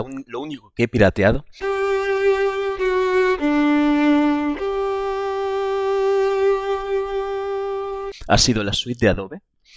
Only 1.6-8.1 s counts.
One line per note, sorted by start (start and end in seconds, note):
1.61 2.79 G4
2.79 3.38 F#4
3.38 4.57 D4
4.58 8.12 G4